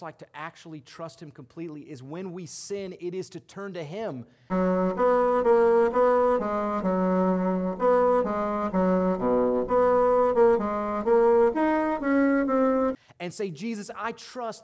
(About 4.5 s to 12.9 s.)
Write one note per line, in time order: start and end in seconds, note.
4.50 4.94 F#3
4.96 5.43 B3
5.43 5.90 A#3
5.92 6.39 B3
6.39 6.82 G#3
6.82 7.76 F#3
7.78 8.23 B3
8.23 8.70 G#3
8.72 9.17 F#3
9.17 9.64 B2
9.67 10.34 B3
10.34 10.57 A#3
10.58 11.04 G#3
11.04 11.51 A#3
11.54 12.00 D#4
12.00 12.46 C#4
12.46 12.93 C4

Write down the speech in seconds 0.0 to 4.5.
like to actually trust Him completely is when we sin, it is to turn to Him